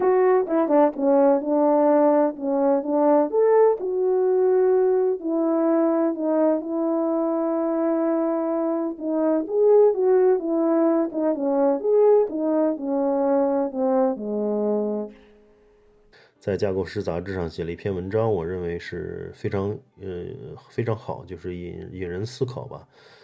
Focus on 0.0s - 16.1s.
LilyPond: \new Staff \with { instrumentName = "horn" } { \time 4/4 \tempo 4 = 127 fis'4 e'8 d'8 cis'4 d'4~ | d'4 cis'4 d'4 a'4 | fis'2. e'4~ | e'4 dis'4 e'2~ |
e'2. dis'4 | gis'4 fis'4 e'4. dis'8 | cis'4 gis'4 dis'4 cis'4~ | cis'4 c'4 gis2 | }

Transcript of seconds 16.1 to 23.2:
在架构师杂志上写了一篇文章，我认为是非常呃非常好，就是引引人思考吧。